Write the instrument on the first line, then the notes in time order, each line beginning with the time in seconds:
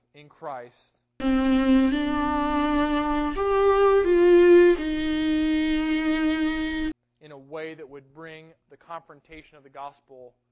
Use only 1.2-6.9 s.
viola
1.20 C4
1.91 D4
3.36 G4
4.04 F4
4.77 D#4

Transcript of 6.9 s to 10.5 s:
in a way that would bring the confrontation of the gospel